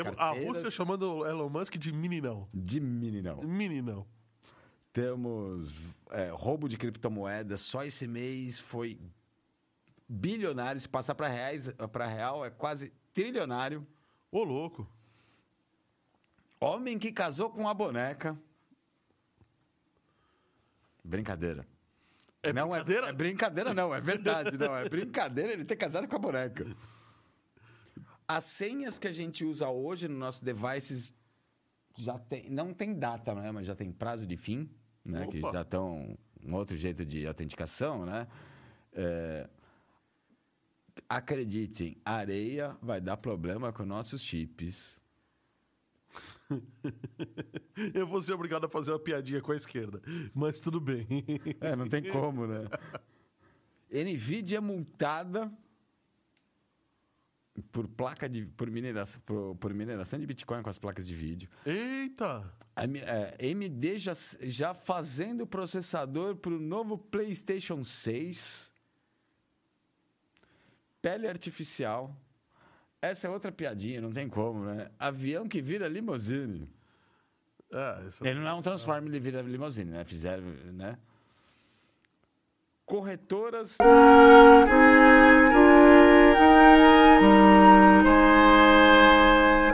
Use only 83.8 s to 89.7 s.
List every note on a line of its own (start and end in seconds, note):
83.80 84.66 A#3
83.80 84.67 C#4
83.80 84.65 A#4
83.80 84.65 F#5
84.65 85.52 C4
84.65 85.52 D#4
84.65 85.49 G#4
84.65 86.34 G#5
85.50 86.37 D4
85.50 86.35 F4
85.50 88.03 A#4
86.34 89.73 D#4
86.34 87.20 D#4
86.34 86.76 G5
86.78 87.18 G#5
87.18 88.03 G3
87.18 88.02 A#5
88.03 89.72 G#3
88.03 89.72 C5
88.03 89.74 G#5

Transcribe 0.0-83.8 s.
Temos a carteiras. Rússia chamando o Elon Musk de meninão. De meninão. Meninão. Temos é, roubo de criptomoedas. Só esse mês foi bilionário. Se passar para real, é quase trilionário. Ô, louco. Homem que casou com uma boneca. Brincadeira. É não brincadeira? É, é brincadeira, não. É verdade, não. É brincadeira ele ter casado com a boneca. As senhas que a gente usa hoje no nosso devices já tem, não tem data, né? Mas já tem prazo de fim, né? Que já estão um outro jeito de autenticação, né? É, acreditem, areia vai dar problema com nossos chips. Eu vou ser obrigado a fazer uma piadinha com a esquerda. Mas tudo bem. É, não tem como, né? Nvidia é multada por placa de por mineração, por, por mineração de Bitcoin com as placas de vídeo. Eita! A M- é, AMD já, já fazendo processador para o novo PlayStation 6. Pele artificial. Essa é outra piadinha, não tem como, né? Avião que vira limousine. É, essa... Ele não é um Transformer, ele vira limousine, né? Fizeram, né? corretoras